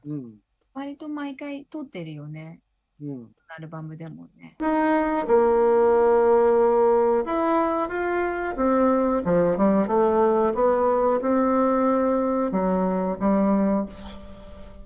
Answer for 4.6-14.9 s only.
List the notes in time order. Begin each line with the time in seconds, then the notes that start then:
4.60 D#4
5.27 A#3
7.25 E4
7.88 F4
8.56 C4
9.24 F3
9.57 G3
9.87 A3
10.54 B3
11.21 C4
12.51 F#3
13.19 G3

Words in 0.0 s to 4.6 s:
うん。割と毎回撮ってるよね。うん。アルバムでもね。